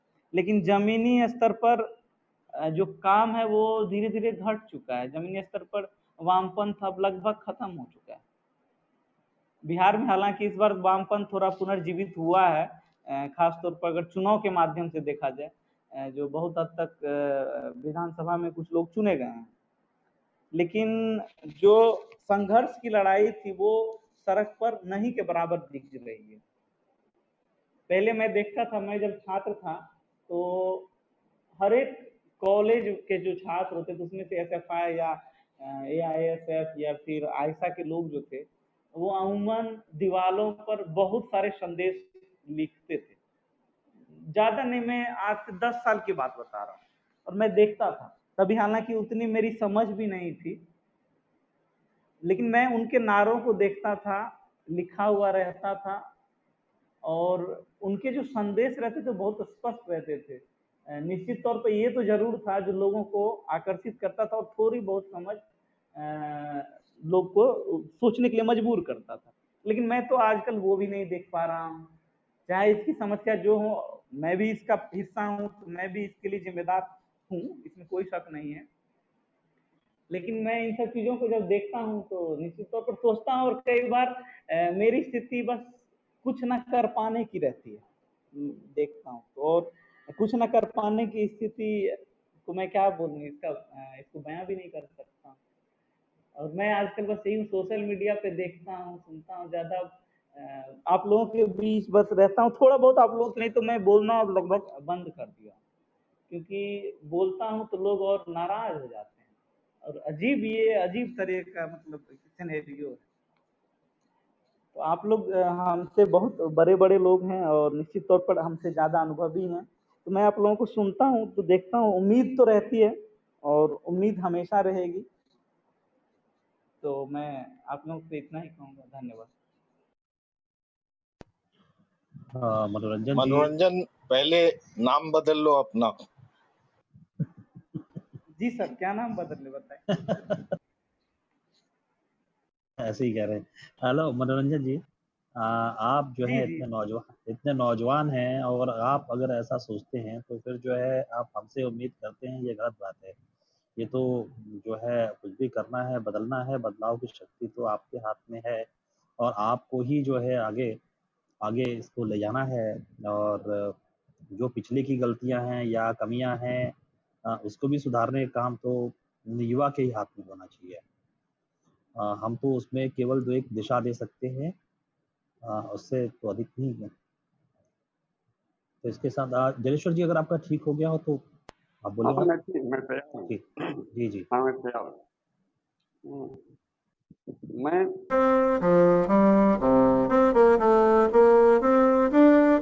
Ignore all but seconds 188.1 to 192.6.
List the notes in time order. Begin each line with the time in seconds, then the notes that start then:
188.10 C4
188.60 F3
189.07 G3
189.60 C3
190.08 C4
190.33 A#3
190.58 A3
191.12 A#3
191.60 C4
192.11 D4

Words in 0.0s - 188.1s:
लेकिन जमीनी स्तर पर जो काम है वो धीरे धीरे घट चुका है। जमीनी स्तर पर वामपंथ अब लगभग खत्म हो चुका है। बिहार में हालाँकि इस बार वामपंथ थोड़ा पुनर्जीवित हुआ है खासतौर पर अगर चुनाव के माध्यम से देखा जाए जो बहुत हद तक विधानसभा में कुछ लोग चुने गए हैं। लेकिन जो संघर्ष की लड़ाई थी वो सड़क पर नहीं के बराबर दिख रही है। पहले मैं देखता था, मैं जब छात्र था तो हर एक कॉलेज के जो छात्र होते थे, उसमें से एस एफ़ आई या ए आई एस एफ़ या फिर आयसा के लोग जो थे, वो अमूमन दीवालों पर बहुत सारे संदेश लिखते थे। ज़्यादा नहीं, मैं आज से दस साल की बात बता रहा हूँ, और मैं देखता था। तभी हालाँकि उतनी मेरी समझ भी नहीं थी, लेकिन मैं उनके नारों को देखता था, लिखा हुआ रहता था और उनके जो संदेश रहते थे, बहुत स्पष्ट रहते थे। निश्चित तौर पर ये तो ज़रूर था जो लोगों को आकर्षित करता था और थोड़ी बहुत समझ लोग को सोचने के लिए मजबूर करता था। लेकिन मैं तो आजकल वो भी नहीं देख पा रहा हूँ। चाहे इसकी समस्या जो हो, मैं भी इसका हिस्सा हूँ तो मैं भी इसके लिए जिम्मेदार हूँ, इसमें कोई शक नहीं है। लेकिन मैं इन सब चीज़ों को जब देखता हूँ तो निश्चित तौर पर सोचता हूँ और कई बार मेरी स्थिति बस कुछ ना कर पाने की रहती है। देखता हूँ तो और कुछ ना कर पाने की स्थिति को मैं क्या बोलूँ, इसका इसको बयां भी नहीं कर सकता। और मैं आजकल बस यही सोशल मीडिया पे देखता हूँ, सुनता हूँ, ज़्यादा आप लोगों के बीच बस रहता हूँ, थोड़ा बहुत आप लोगों लोग नहीं तो मैं बोलना अब लगभग बंद कर दिया। क्योंकि बोलता हूँ तो लोग और नाराज़ हो जाते हैं। और अजीब ये, अजीब तरह का मतलब है तो आप लोग हमसे बहुत बड़े बड़े लोग हैं और निश्चित तौर पर हमसे ज़्यादा अनुभवी हैं। तो मैं आप लोगों को सुनता हूँ तो देखता हूँ उम्मीद तो रहती है और उम्मीद हमेशा रहेगी। तो मैं आप लोगों से इतना ही कहूँगा धन्यवाद। हाँ, मनोरंजन मनोरंजन पहले नाम बदल लो अपना। जी सर क्या नाम बदल ले बताए ऐसे ही कह रहे हैं। हेलो मनोरंजन जी आ, आप जो है इतने नौजवान इतने नौजवान हैं और आप अगर ऐसा सोचते हैं तो फिर जो है आप हमसे उम्मीद करते हैं ये गलत बात है। ये तो जो है कुछ भी करना है बदलना है बदलाव की शक्ति तो आपके हाथ में है और आपको ही जो है आगे आगे इसको ले जाना है और जो पिछले की गलतियाँ हैं या कमियाँ हैं उसको भी सुधारने का काम तो युवा के ही हाथ में होना चाहिए। हम तो उसमें केवल जो एक दिशा दे सकते हैं। उससे तो अधिक नहीं है। तो इसके साथ जलेश्वर जी अगर आपका ठीक हो गया हो तो आप बोलिए। हाँ, जी जी। हाँ मैं तैयार मैं